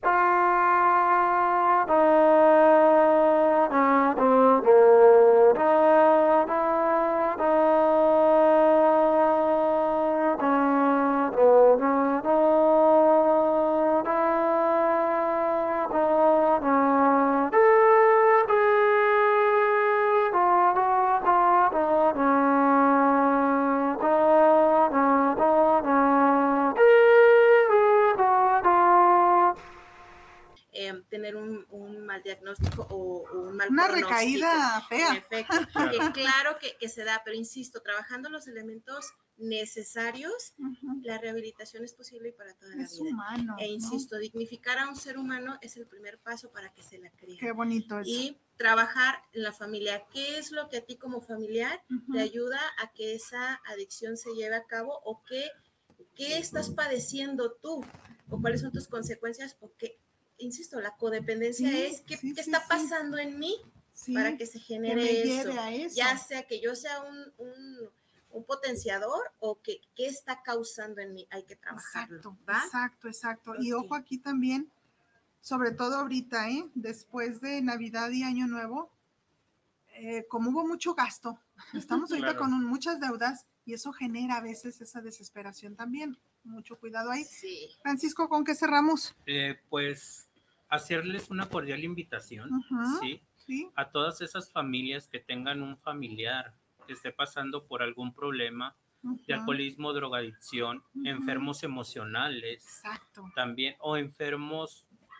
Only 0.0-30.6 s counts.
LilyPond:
\new Staff \with { instrumentName = "trombone" } { \time 4/4 \tempo 4 = 65 f'2 dis'2 | cis'8 c'8 ais4 dis'4 e'4 | dis'2.~ dis'16 cis'8.~ | cis'16 b8 cis'8 dis'2 e'8.~ |
e'4~ e'16 dis'8. cis'4 a'4 | gis'2 f'8 fis'8 f'8 dis'8 | cis'2 dis'4 cis'8 dis'8 | cis'4 ais'4 gis'8 fis'8 f'4 | }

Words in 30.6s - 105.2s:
eh, tener un, un, mal diagnóstico o, un mal Una recaída fea. claro que, que se da, pero insisto, trabajando los elementos necesarios, la rehabilitación es posible para toda la vida. humano. E insisto, dignificar a un ser humano es el primer paso para que se la crea. Qué bonito eso. Y trabajar en la familia. ¿Qué es lo que a ti como familiar te ayuda a que esa adicción se lleve a cabo o qué, qué estás padeciendo tú o cuáles son tus consecuencias o qué, insisto, la codependencia es qué, qué está pasando en mí para que se genere eso. Ya sea que yo sea un, un, un potenciador o que qué está causando en mí, hay que trabajarlo. Exacto, ¿va? exacto, exacto. Y ojo aquí también, sobre todo ahorita, ¿eh? después de Navidad y Año Nuevo, eh, como hubo mucho gasto, estamos ahorita Claro. con un- muchas deudas y eso genera a veces esa desesperación también. Mucho cuidado ahí. Sí. Francisco, ¿con qué cerramos? Eh, pues hacerles una cordial invitación. ¿sí? Sí. A todas esas familias que tengan un familiar esté pasando por algún problema de alcoholismo, drogadicción, enfermos emocionales, Exacto. también, o enfermos